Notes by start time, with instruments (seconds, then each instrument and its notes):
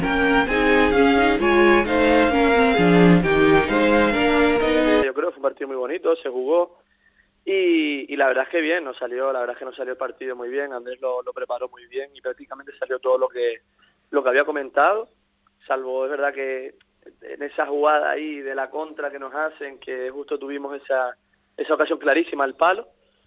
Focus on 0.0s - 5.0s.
0.00 cello A#3, viola C#4, violin A#4 G5
0.46 cello C4, viola D#4, violin G#4 G#5
0.91 cello C#4, viola C#4, violin F5
1.17 viola D#4
1.39 cello G#3, viola F4, violin C#5 G#5
1.84 cello A3, viola D#4, violin C5 F5
2.28 cello A#3, viola C#4, violin A#4
2.55 viola C4
2.74 cello F3, viola D4, violin G#4
3.22 cello D#3, viola D#4, violin G4 G5
3.68 cello G#3, violin C5 F5
4.12 cello A#3, viola D4, violin A#4
4.59 cello B3, viola D#4, violin D#5
4.85 violin G#4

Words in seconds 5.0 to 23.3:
Yo creo que fue un partido muy bonito, se jugó. Y, la verdad es que bien, nos salió, la verdad es que nos salió el partido muy bien. Andrés lo, lo preparó muy bien y prácticamente salió todo lo que lo que había comentado salvo es verdad que en esa jugada ahí de la contra que nos hacen, que justo tuvimos esa, esa ocasión clarísima al palo,